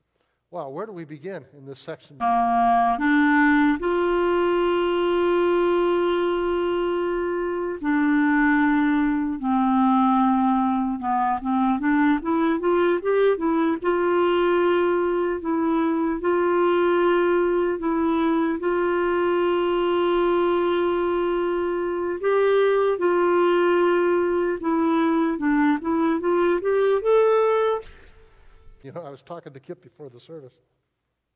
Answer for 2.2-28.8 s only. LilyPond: \new Staff \with { instrumentName = "clarinet" } { \time 4/4 \tempo 4 = 75 ais4 d'4 f'2~ | f'2. d'4~ | d'4 c'2 b8 c'8 | d'8 e'8 f'8 g'8 e'8 f'4.~ |
f'8 e'4 f'2 e'8~ | e'8 f'2.~ f'8~ | f'4 g'4 f'2 | e'4 d'8 e'8 f'8 g'8 a'4 | }